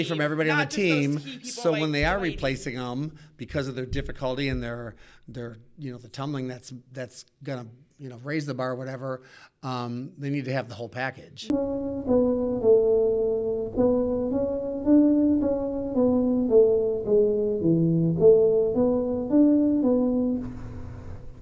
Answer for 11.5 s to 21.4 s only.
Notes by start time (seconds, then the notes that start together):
11.50 C#4
12.07 B3
12.61 A3
13.76 B3
14.31 C#4
14.84 D4
15.41 C#4
15.94 B3
16.48 A3
17.05 G#3
17.60 E3
18.19 A3
18.74 B3
19.29 D4
19.82 B3